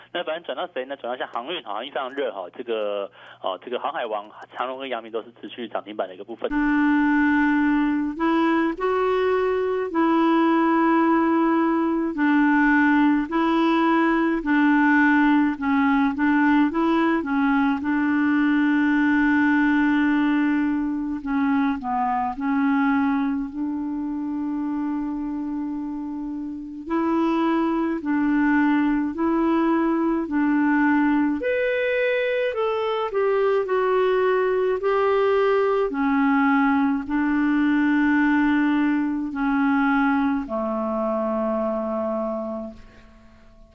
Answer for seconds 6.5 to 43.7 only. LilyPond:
\new Staff \with { instrumentName = "clarinet" } { \time 4/4 \tempo 4 = 53 d'4. e'8 fis'4 e'4~ | e'4 d'4 e'4 d'4 | cis'8 d'8 e'8 cis'8 d'2~ | d'4 cis'8 b8 cis'4 d'4~ |
d'2 e'4 d'4 | e'4 d'4 b'4 a'8 g'8 | fis'4 g'4 cis'4 d'4~ | d'4 cis'4 a2 | }